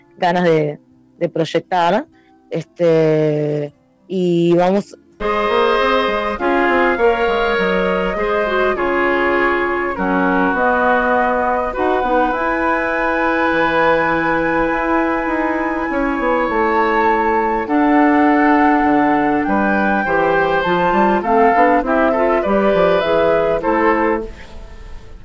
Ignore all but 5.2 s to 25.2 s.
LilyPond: <<
  \new Staff \with { instrumentName = "flute" } { \time 4/4 \tempo 4 = 101 dis''2 f''2 | dis''2 cis''2 | ais'4 dis''2 fis''4 | gis''1~ |
gis''2. a''4~ | a''4 fis''2. | g''2 a''4 f''4 | e''4 d''4 e''4 c''4 | }
  \new Staff \with { instrumentName = "oboe" } { \time 4/4 c''2 gis'4 cis''4~ | cis''4 c''4 gis'2 | fis'2. b'4~ | b'1~ |
b'2 cis''2~ | cis''4 a'2. | b'4 c''2 a'4 | g'8 a'8 b'2 a'4 | }
  \new Staff \with { instrumentName = "clarinet" } { \time 4/4 gis'2 f'4 ais'4~ | ais'4 gis'8 fis'8 f'2 | cis'4 b2 fis'8 dis'8 | e'1~ |
e'1~ | e'4 d'2.~ | d'4 g'4 f'4 c'8 d'8 | e'8 f'8 g'4 gis'4 e'4 | }
  \new Staff \with { instrumentName = "bassoon" } { \time 4/4 gis8 ais8 c'8 gis8 cis'8 c'8 ais8 gis8 | fis4 gis4 cis2 | fis4 b2 dis'8 b8 | e'2 e2 |
e'4 dis'4 cis'8 b8 a4~ | a4 d'2 d4 | g4 e4 f8 g8 a8 b8 | c'4 g8 f8 e4 a4 | }
>>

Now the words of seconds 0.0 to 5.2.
ganas de, de proyectar, este, y vamos